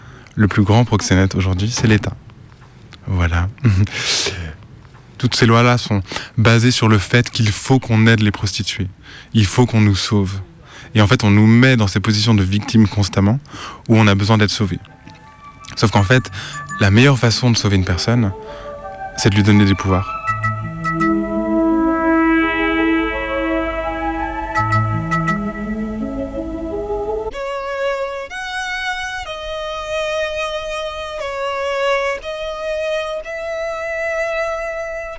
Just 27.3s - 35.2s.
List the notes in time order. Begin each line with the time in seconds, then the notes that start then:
27.32 C#5
28.29 F#5
29.25 D#5
31.19 C#5
32.22 D#5
33.24 E5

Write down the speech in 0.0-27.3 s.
le plus grand proxénète aujourd'hui, c'est l'État. Voilà. Toutes ces lois-là sont basées sur le fait qu'il faut qu'on aide les prostituées. Il faut qu'on nous sauve. Et en fait, on nous met dans ces positions de victimes constamment où on a besoin d'être sauvé. Sauf qu'en fait, la meilleure façon de sauver une personne, c'est de lui donner des pouvoirs.